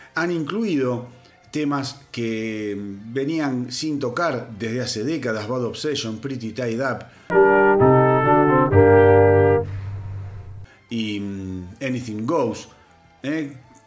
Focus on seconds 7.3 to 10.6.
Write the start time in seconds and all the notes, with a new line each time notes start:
7.30 G3 D4 G4 A#4
7.78 C3 D#4 A4
8.23 D3 D4 F#4
8.48 C4
8.70 G2 A#3 D4 G4